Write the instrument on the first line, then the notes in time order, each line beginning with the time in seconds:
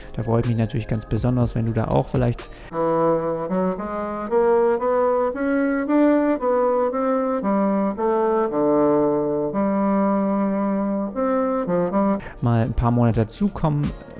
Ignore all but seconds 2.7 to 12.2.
bassoon
2.71 E3
3.48 F#3
3.77 G#3
4.29 A#3
4.78 B3
5.34 C#4
5.86 D4
6.39 B3
6.91 C4
7.42 G3
7.97 A3
8.50 D3
9.52 G3
11.14 C4
11.66 F3
11.90 G3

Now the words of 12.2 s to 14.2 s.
mal ein paar Monate dazukommen